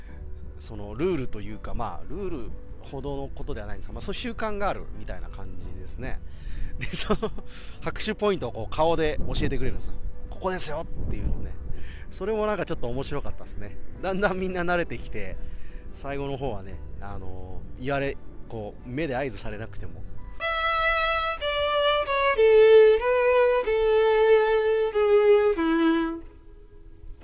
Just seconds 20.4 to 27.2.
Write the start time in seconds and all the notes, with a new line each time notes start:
20.40 E5
21.41 D5
22.06 C#5
22.36 A4
22.99 B4
23.65 A4
24.92 G#4
25.56 E4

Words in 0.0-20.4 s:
そのルールというかまあルールほどのことではないんですが、まあ、そう習慣があるみたいな感じですね。で、その拍手ポイントをこう顔で教えてくれるんですよ。ここですよっていうのをね。それもなんかちょっと面白かったですね。だんだんみんな慣れてきて、最後の方はね、あのー、言われ、こう、目で合図されなくても、